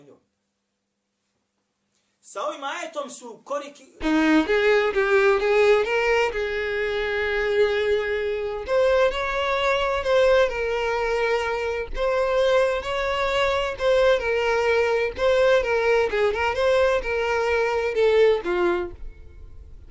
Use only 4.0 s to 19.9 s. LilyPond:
\new Staff \with { instrumentName = "violin" } { \time 4/4 \tempo 4 = 129 dis'4 gis'4 g'4 gis'4 | ais'4 gis'2.~ | gis'2 c''4 cis''4~ | cis''4 c''4 ais'2~ |
ais'4 c''2 cis''4~ | cis''4 c''4 ais'2 | c''4 ais'4 gis'8 ais'8 c''4 | ais'2 a'4 f'4 | }